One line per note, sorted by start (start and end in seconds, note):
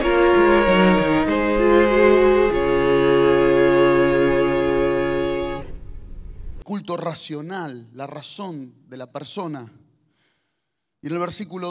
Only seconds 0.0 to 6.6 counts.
0.00 0.32 A#3
0.00 0.65 F4
0.00 1.27 A#4
0.00 1.24 C#5
0.36 0.66 G#3
0.66 0.97 F#3
0.66 1.58 D#4
0.99 1.26 D#3
1.26 2.49 G#3
1.26 5.62 G#4
1.26 2.51 C5
1.58 1.87 F4
1.87 2.49 F#4
2.49 5.60 C#3
2.49 5.59 F4
2.49 5.62 C#5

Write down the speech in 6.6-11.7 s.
culto racional, la razón de la persona. Y en el versículo